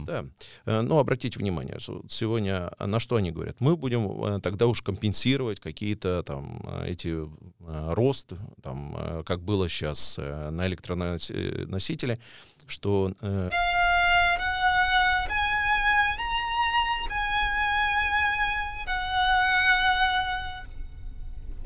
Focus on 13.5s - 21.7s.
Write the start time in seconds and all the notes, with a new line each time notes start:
13.50 F5
14.38 F#5
15.29 G#5
16.17 A#5
17.09 G#5
18.86 F#5